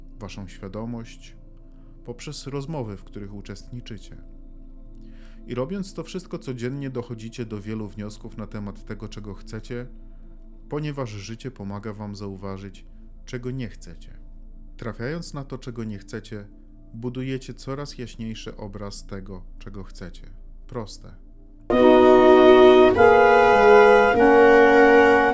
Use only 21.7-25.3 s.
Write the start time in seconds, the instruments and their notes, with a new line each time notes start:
21.70 tuba B3, saxophone D#4, clarinet D#5
21.77 viola F#4
22.94 tuba A#3, saxophone G#4, viola B4, clarinet F5
23.51 tuba G#3
24.13 tuba A#3, saxophone C#4, viola A#4, clarinet F#5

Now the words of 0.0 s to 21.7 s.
waszą świadomość, poprzez rozmowy, w których uczestniczycie. I robiąc to wszystko codziennie, dochodzicie do wielu wniosków na temat tego, czego chcecie, ponieważ życie pomaga wam zauważyć, czego nie chcecie. Trafiając na to, czego nie chcecie, budujecie coraz jaśniejszy obraz tego, czego chcecie. Proste.